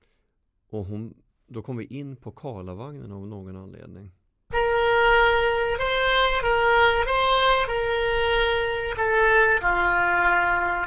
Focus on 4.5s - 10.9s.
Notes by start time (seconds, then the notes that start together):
4.52 A#4
5.79 C5
6.42 A#4
7.06 C5
7.67 A#4
8.97 A4
9.61 F4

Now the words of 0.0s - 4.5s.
Och hon, då kom vi in på Karlavagnen av någon anledning.